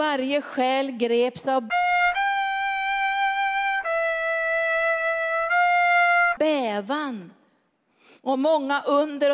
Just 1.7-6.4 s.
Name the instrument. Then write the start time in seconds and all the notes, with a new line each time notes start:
trumpet
1.70 F5
2.14 G5
3.84 E5
5.49 F5